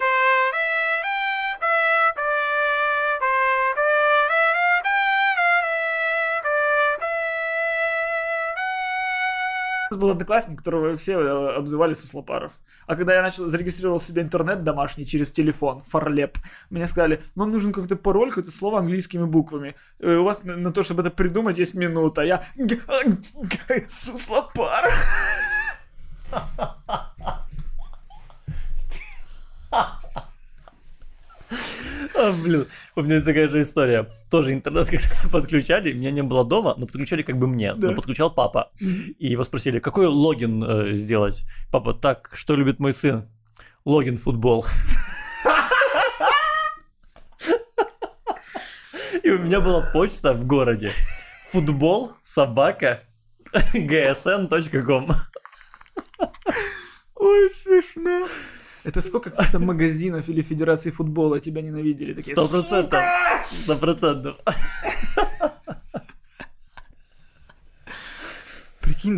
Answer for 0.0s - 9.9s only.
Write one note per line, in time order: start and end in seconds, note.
0.00 0.52 C5
0.52 1.03 E5
1.03 1.56 G5
1.61 2.14 E5
2.16 3.20 D5
3.20 3.74 C5
3.76 4.29 D5
4.29 4.54 E5
4.54 4.81 F5
4.84 5.36 G5
5.36 5.62 F5
5.62 6.42 E5
6.43 6.97 D5
7.00 8.55 E5
8.55 9.89 F#5